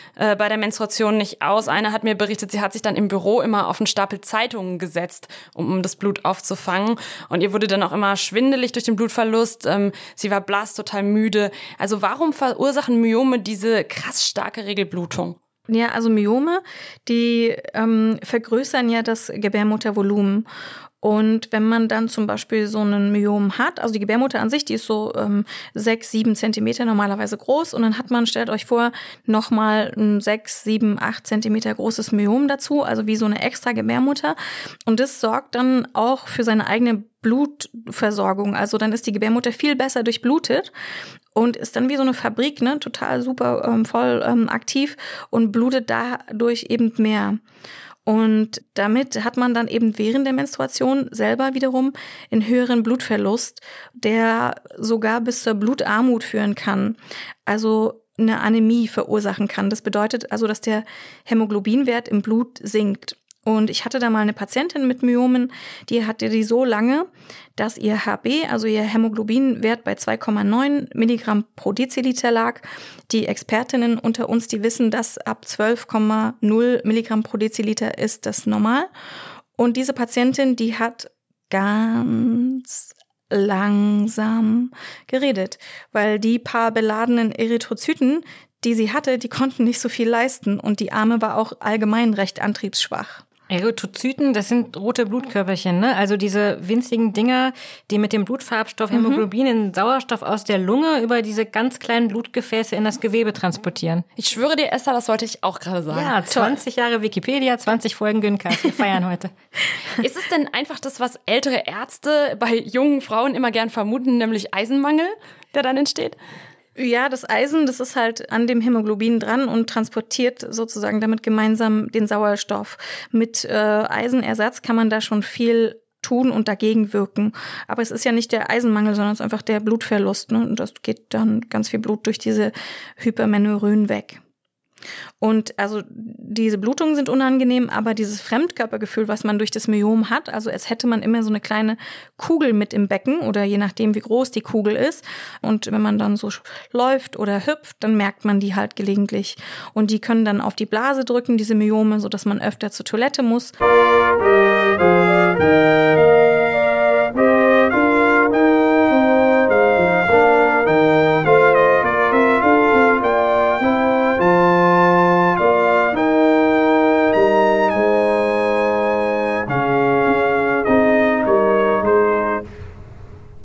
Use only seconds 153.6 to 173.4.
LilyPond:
<<
  \new Staff \with { instrumentName = "trumpet" } { \time 4/4 \tempo 4 = 102 d''4 dis''4 f''4 g''4 | f''2 dis''4 f''4 | g''2 f''2 | g''4 f''8 dis''8 d''8 e''8 f''4 |
g''2 a''2 | f''4 g''2 ais''4 | gis''2. f''4~ | f''4 dis''4 cis''4 c''4 | }
  \new Staff \with { instrumentName = "horn" } { \time 4/4 ais'2 c''8 d''8 dis''4~ | dis''4 d''4 c''4 ais'4~ | ais'4 c''2 ais'4~ | ais'4 c''4 ais'4 a'4 |
d''4 c''2. | d''4 ais'2. | c''2. gis'4~ | gis'2 ais'4 gis'4 | }
  \new Staff \with { instrumentName = "trombone" } { \time 4/4 f'4 g'4 gis'4 ais'4~ | ais'2 g'4 f'4 | dis'2. d'4 | dis'4 f'2.~ |
f'4 e'4 f'2~ | f'4 dis'2.~ | dis'2. cis'4~ | cis'4 dis'2. | }
  \new Staff \with { instrumentName = "tuba" } { \time 4/4 ais4 g4 f4 dis4 | ais2 c'4 d'4 | dis'4 c'4 gis8 f8 ais4 | dis4 a4 ais8 c'8 d'8 c'8 |
ais4 c'4 f2 | ais4 dis'2 g4 | gis2. cis4 | cis'4 c'4 g4 gis4 | }
>>